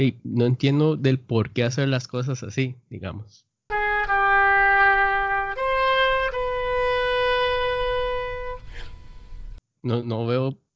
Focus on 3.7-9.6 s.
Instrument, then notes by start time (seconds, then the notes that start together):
oboe
3.70 G#4
4.07 G4
5.56 C5
6.32 B4